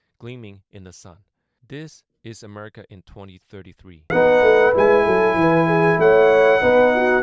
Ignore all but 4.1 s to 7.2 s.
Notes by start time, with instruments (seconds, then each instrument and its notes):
4.10 tuba B3, trombone D#4, horn B4, trumpet F#5
4.41 tuba A3
4.74 tuba G#3, trombone E4, trumpet G#5
5.04 tuba F#3, horn A4
5.34 tuba E3, horn B4
5.67 horn G#4
5.98 tuba A3, horn C#5, trumpet F#5
6.61 tuba B3, trombone D#4, horn B4
6.94 horn F#4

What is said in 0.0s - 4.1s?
gleaming in the sun. This Is America in 2033？